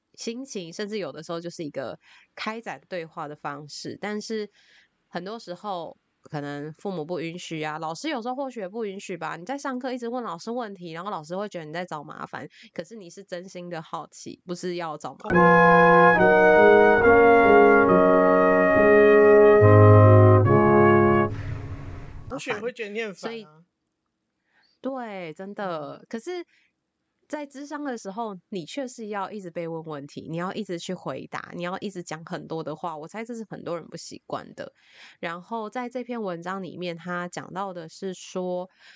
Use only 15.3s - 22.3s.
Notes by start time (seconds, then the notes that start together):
15.30 F3 F4 B4 G#5
16.14 F#3 D#4 A#4 F#5
16.56 G#3
17.02 A#3 C#4 F5
17.43 G#3
17.87 F#3 D#5
18.74 G#3 G#4
19.59 G#2 C4
20.03 F#4
20.44 C#3 G#3 F4 C#5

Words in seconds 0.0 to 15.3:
心情，甚至有的时候就是一个开展对话的方式。但是很多时候，可能父母不允许啊，老师有时候或许也不允许吧。你在上课一直问老师问题，然后老师会觉得你在找麻烦，可是你是真心的好奇，不是要找麻烦。